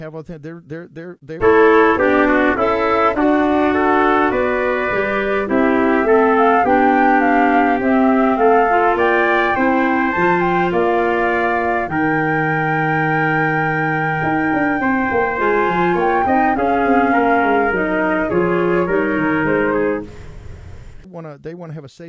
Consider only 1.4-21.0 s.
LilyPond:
<<
  \new Staff \with { instrumentName = "flute" } { \time 4/4 \tempo 4 = 103 cis''4 d''4 e''4 fis''4~ | fis''4 d''2 e''4~ | e''8 f''8 g''4 f''4 e''4 | f''4 g''2 a''8 g''8 |
f''2 g''2~ | g''1 | gis''4 g''4 f''2 | dis''4 cis''2 c''4 | }
  \new Staff \with { instrumentName = "trumpet" } { \time 4/4 a'4 g'8 fis'8 e'4 d'4 | a'4 b'2 g'4 | a'4 g'2. | a'4 d''4 c''2 |
d''2 ais'2~ | ais'2. c''4~ | c''4 cis''8 dis''8 gis'4 ais'4~ | ais'4 gis'4 ais'4. gis'8 | }
  \new Staff \with { instrumentName = "clarinet" } { \time 4/4 e'4 d'4 a'4 fis'4~ | fis'2 g'4 e'4 | c'4 d'2 c'4~ | c'8 f'4. e'4 f'4~ |
f'2 dis'2~ | dis'1 | f'4. dis'8 cis'2 | dis'4 f'4 dis'2 | }
  \new Staff \with { instrumentName = "tuba" } { \time 4/4 a4 b4 cis'4 d'4~ | d'4 b4 g4 c'4 | a4 b2 c'4 | a4 ais4 c'4 f4 |
ais2 dis2~ | dis2 dis'8 d'8 c'8 ais8 | gis8 f8 ais8 c'8 cis'8 c'8 ais8 gis8 | fis4 f4 g8 dis8 gis4 | }
>>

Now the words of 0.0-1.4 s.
have out there. They're they're they're they